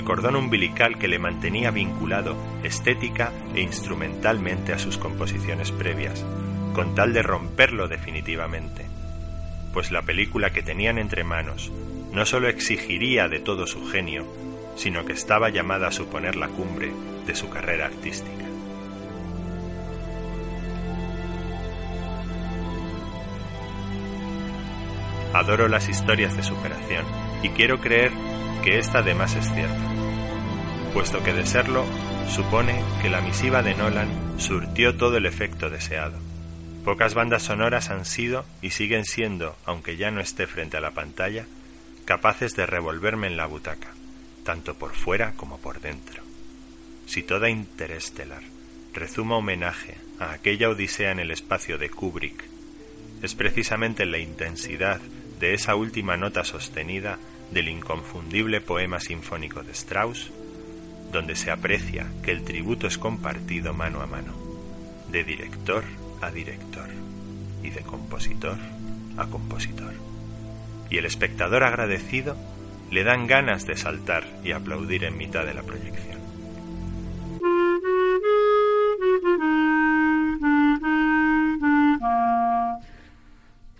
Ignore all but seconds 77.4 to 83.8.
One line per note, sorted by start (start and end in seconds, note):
77.40 77.80 F4
77.80 78.19 F#4
78.19 78.97 G#4
78.97 79.17 F#4
79.21 79.37 F4
79.37 80.37 D#4
80.38 80.78 D4
80.79 81.58 D#4
81.58 81.98 D4
81.99 82.79 A#3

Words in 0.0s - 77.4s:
cordón umbilical que le mantenía vinculado estética e instrumentalmente a sus composiciones previas, con tal de romperlo definitivamente, pues la película que tenían entre manos no sólo exigiría de todo su genio, sino que estaba llamada a suponer la cumbre de su carrera artística. Adoro las historias de superación y quiero creer que esta además es cierta, puesto que de serlo supone que la misiva de Nolan surtió todo el efecto deseado. Pocas bandas sonoras han sido y siguen siendo, aunque ya no esté frente a la pantalla, capaces de revolverme en la butaca, tanto por fuera como por dentro. Si toda interestelar rezuma homenaje a aquella odisea en el espacio de Kubrick, es precisamente la intensidad de esa última nota sostenida del inconfundible poema sinfónico de Strauss, donde se aprecia que el tributo es compartido mano a mano, de director a director y de compositor a compositor. Y el espectador agradecido le dan ganas de saltar y aplaudir en mitad de la proyección.